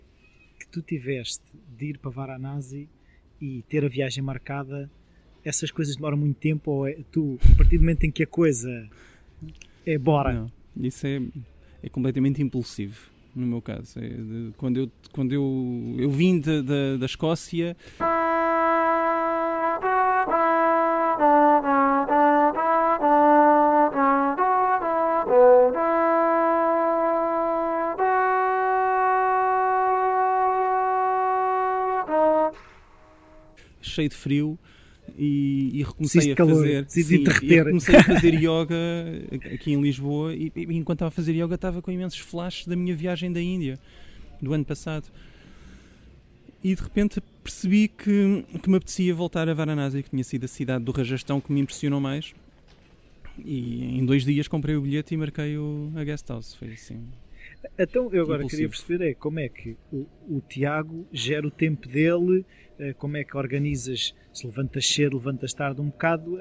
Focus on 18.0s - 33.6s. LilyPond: \new Staff \with { instrumentName = "trombone" } { \time 4/4 \tempo 4 = 132 e'1 | fis'4 e'2 d'4 | cis'4 d'4 e'4 d'4~ | d'4 cis'4 fis'4 e'4 |
b4 e'2.~ | e'2 fis'2~ | fis'1~ | fis'2. dis'4 | }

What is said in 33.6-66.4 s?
cheio de frio, e, e recomecei a calor, fazer sim, comecei a fazer yoga aqui em Lisboa e, e enquanto estava a fazer yoga estava com imensos flashes da minha viagem da Índia do ano passado e de repente percebi que, que me apetecia voltar a Varanasi, que tinha sido a cidade do Rajastão que me impressionou mais. E em dois dias comprei o bilhete e marquei o, a guest house. Foi assim. Então, eu agora impulsivo. queria perceber é como é que o, o, Tiago gera o tempo dele, eh, como é que organizas, se levantas cedo, levantas tarde um bocado,